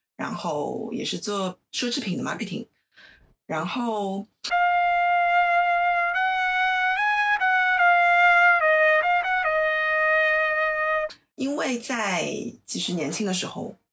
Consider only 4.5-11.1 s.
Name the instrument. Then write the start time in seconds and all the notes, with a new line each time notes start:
trumpet
4.50 F5
6.14 F#5
6.97 G#5
7.40 F#5
7.78 F5
8.60 D#5
9.02 F5
9.23 F#5
9.44 D#5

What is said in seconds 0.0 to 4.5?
然后也是做奢侈品的 marketing。然后